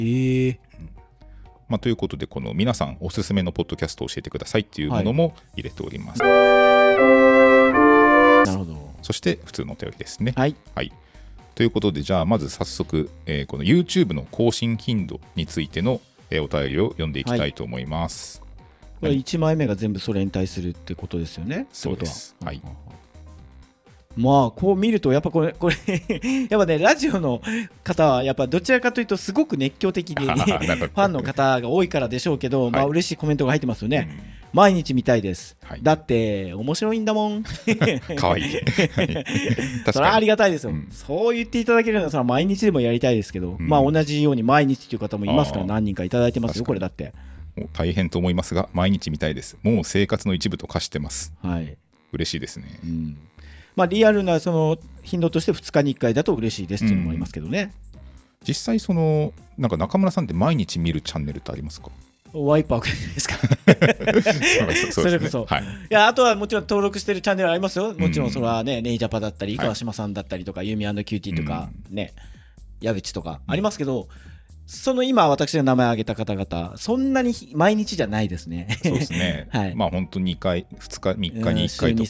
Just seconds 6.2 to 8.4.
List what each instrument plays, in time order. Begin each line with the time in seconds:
6.20 tuba B3, trombone G4, horn D5, trumpet G5
6.97 tuba C4, horn C5, trumpet E5
7.71 tuba D4, trombone F4, horn A4, trumpet D5
8.11 horn B4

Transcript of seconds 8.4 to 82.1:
なるほど。そして、普通のお便りですね。はい。はい。ということで、じゃあ、まず早速、えーこの YouTube の更新頻度についての、えーお便りを読んでいきたいと思います。これ1枚目が全部それに対するってことですよね？そうです。は。いまあこう見るとやっぱこれ これやっぱねラジオの方はやっぱどちらかというとすごく熱狂的で ファンの方が多いからでしょうけど、まあ嬉しいコメントが入ってますよね、毎日見たいです、はい、だって面白いんだもん。かわいい。それはありがたいですよ、うん、そう言っていただけるのはそれは毎日でもやりたいですけど、うん、まあ同じように毎日という方もいますから何人かいただいてますよこれだって。大変と思いますが毎日見たいです。もう生活の一部と化してます。はい。嬉しいですね、うん まあ、リアルなその頻度として2日に1回だと嬉しいですっていうのもありますけどね、実際そのなんか中村さんって毎日見るチャンネルってありますか？ワイパーくらいですか？それこそ、はい、いやあとはもちろん登録してるチャンネルありますよ。もちろんそれはね、ネイジャパだったり川島さんだったりとか、ユミキューティーとか、ね矢口とかありますけど、その今私が名前挙げた方々、そんなに毎日じゃないですね。そうですね。はい。まあ本当2回、2日、3日に1回とか。